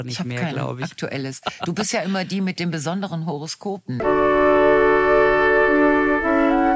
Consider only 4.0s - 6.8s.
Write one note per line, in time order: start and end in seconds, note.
4.00 5.66 D3
4.00 6.20 F#4
4.00 6.76 A4
4.00 6.22 D5
5.66 6.21 D4
6.20 6.76 C#4
6.20 6.75 E4
6.20 6.50 E5
6.50 6.76 F#5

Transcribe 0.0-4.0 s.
Ich nicht mehr, glaube ich. aktuelles. Du bist ja immer die mit den besonderen Horoskopen.